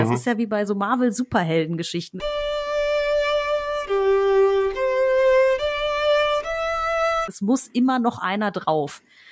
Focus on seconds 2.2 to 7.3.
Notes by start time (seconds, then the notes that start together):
2.20 D5
3.87 G4
4.75 C5
5.58 D5
6.44 E5